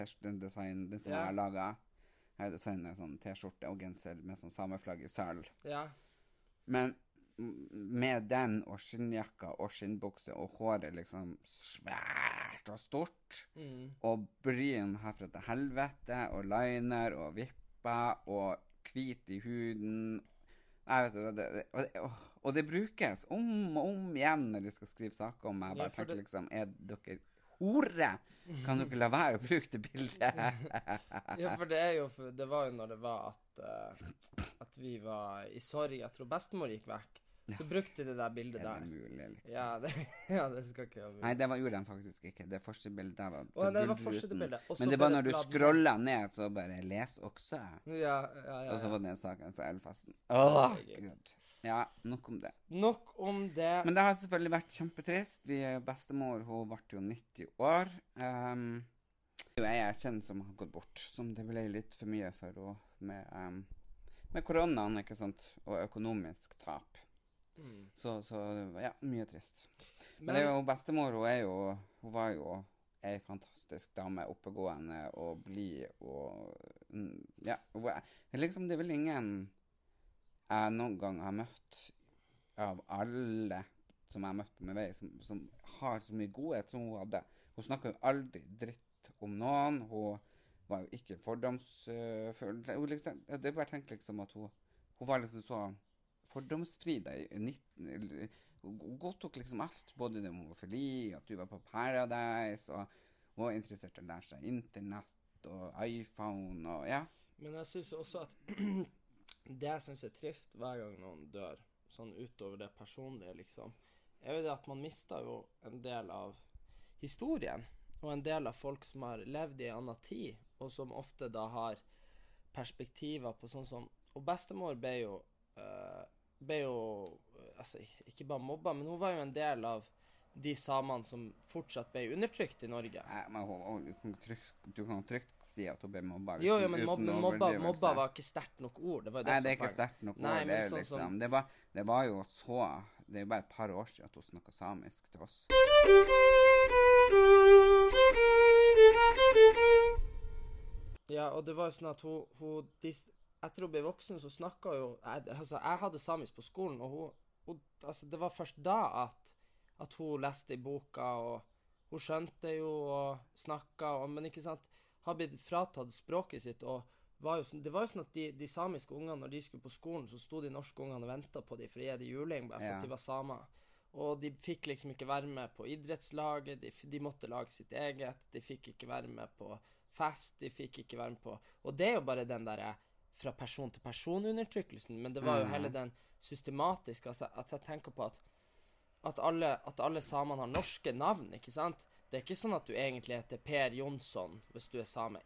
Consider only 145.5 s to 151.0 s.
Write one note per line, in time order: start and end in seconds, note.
145.50 145.66 C5
145.66 145.86 D5
145.86 146.06 G4
146.07 146.68 C5
146.69 147.10 B4
147.10 147.91 G4
147.93 148.13 C5
148.14 148.75 A#4
148.75 148.93 A4
148.93 149.14 A#4
149.16 149.33 C5
149.33 149.54 A4
149.55 149.95 A#4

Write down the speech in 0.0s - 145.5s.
den som Ja. jeg har laga. Jeg har designet en sånn T-skjorte og genser med sånn sameflagg i sølv. Ja. Men med den og skinnjakka og skinnbukse og håret liksom svært og stort, og bryn herfra til helvete, og liner og vipper og hvit i huden jeg vet, og, det, og, det, og det brukes om og om igjen når de skal skrive saker om meg. Jeg Ja, bare for tenker det- liksom Er dere hore? Kan dere la være å bruke det bildet? ja, for det er jo Det var jo når det var at uh, At vi var i sorg. Jeg tror bestemor gikk vekk. Så brukte de det der bildet Er det der. mulig, liksom? Ja, det, ja, det skal ikke være Nei, det var, gjorde de faktisk ikke. Det første bildet der var Å, det var første bildet. Men det var når du scrolla ned, så bare Les også. Ja, ja, ja, Og så var det den saken fra Elfasten. Åh, gud. Ja, nok om det. Nok om det. Men det har selvfølgelig vært kjempetrist. Vi Bestemor hun ble jo 90 år. Um, jeg er kjent som har gått bort, som det ble litt for mye for henne med, um, med koronaen, ikke sant, og økonomisk tap. Så, så ja, mye trist. Men, det er jo bestemor, hun er jo Hun var jo ei fantastisk dame, oppegående og blid og mm, Ja. Hun er liksom, det er vel ingen jeg noen gang har møtt av alle som jeg har møtt på min vei, som, som har så mye godhet som hun hadde. Hun snakka jo aldri dritt om noen. Hun var jo ikke fordomsfull. Hun liksom, det er bare tenkt liksom at hun, hun var liksom så fordomsfri da i 19... eller- Hun godtok liksom alt, både det med homofili, at du var på Paradise, og hun var interessert i å lære seg internett og iPhone og ja. Men jeg syns også at det jeg syns er trist hver gang noen dør, sånn utover det personlige, liksom, er jo det at man mister jo en del av historien. Og en del av folk som har levd i en annen tid, og som ofte da har perspektiver på sånn som Og bestemor ble jo eh, ble jo Altså, ikke bare mobba, men hun var jo en del av de samene som fortsatt ble undertrykt i Norge. Nei, men hold, du kan trygt, si at hun ble mobba. Jo, jo, men mob, mobba, mobba var ikke sterkt nok ord. Det var det Nei, det er ikke sterkt nok ord. Det, sånn liksom, som- det, var, det var jo så Det er jo bare et par år siden at hun snakka samisk til oss.